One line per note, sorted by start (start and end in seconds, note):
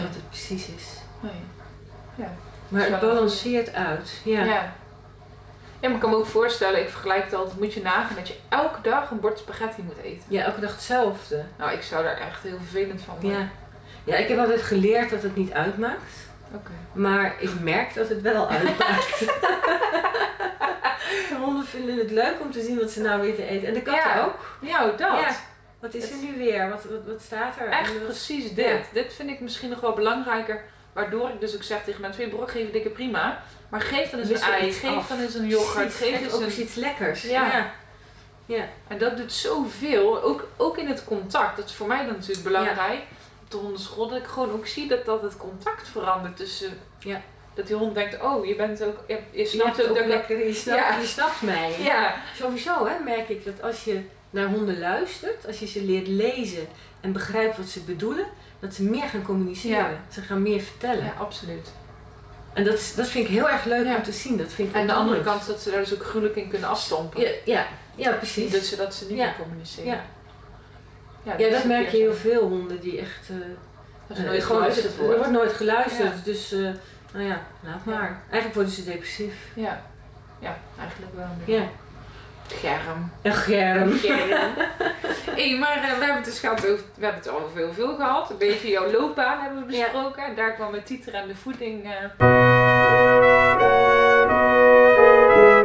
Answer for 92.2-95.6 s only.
92.20 92.88 B2
92.20 94.94 F#4
92.20 93.57 B4
92.20 93.21 D#5
92.88 93.57 B3
93.21 93.55 E5
93.57 94.29 A#3
93.57 94.26 C#5
93.57 94.27 F#5
94.28 94.96 B3
94.28 95.65 B4
94.28 95.28 D#5
94.95 95.31 A#3
94.95 95.64 G#4
95.28 95.62 E5
95.34 95.65 G#3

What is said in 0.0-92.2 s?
wat het precies is. Nee. Ja. Maar het balanceert uit. Ja. Ja. Ja, maar ik kan me ook voorstellen, ik vergelijk het altijd, moet je nagaan dat je elke dag een bord spaghetti moet eten. ja, elke dag hetzelfde. Nou, ik zou daar echt heel vervelend van worden. Ja. Ja, ik heb altijd geleerd dat het niet uitmaakt. Oké. Maar ik merk dat het wel uitmaakt. De honden vinden het leuk om te zien wat ze nou weer te eten. En de katten Ja. ook. Ja, dat. Ja. Wat is er nu weer? Wat, wat, wat staat er? Echt precies dit. Ja. Dit vind ik misschien nog wel belangrijker. Waardoor ik dus ook zeg tegen mensen, brok geven dikke prima. Maar geef dan eens een ei, geef af. dan eens een yoghurt, geef geef eens ook een... iets lekkers. Ja. ja. Ja. En dat doet zoveel, ook, ook in het contact. Dat is voor mij dan natuurlijk belangrijk. Op de hondenschool, dat ik gewoon ook zie dat, dat het contact verandert tussen... Ja. Dat die hond denkt, oh, je bent ook... Je, snapt ook dat lekker, je snapt, Ja. je snapt mij. Ja, Sowieso hè, merk ik dat als je naar honden luistert, als je ze leert lezen en begrijpt wat ze bedoelen, dat ze meer gaan communiceren. Ja. Ze gaan meer vertellen. ja, absoluut. En dat, is- dat vind ik heel erg leuk Ja. om te zien. Dat vind ik En de andere kant is dat ze daar dus ook gruwelijk in kunnen afstompen. Ja, ja, ja precies. Dus zodat ze niet meer communiceren. Ja. dat een merk je heel veel honden die echt. eh, Dat er eh, nooit gewoon- geluisterd Er wordt. wordt nooit geluisterd, dus eh, nou ja, laat maar. Eigenlijk worden ze depressief. Ja. ja, eigenlijk wel een. Ja. Germ. En Germ. Germ. hey, maar eh, we hebben het dus gehad over, we hebben het al veel, veel gehad. Een beetje jouw loopbaan hebben we besproken. Daar kwam met Tieter en de voeding eh,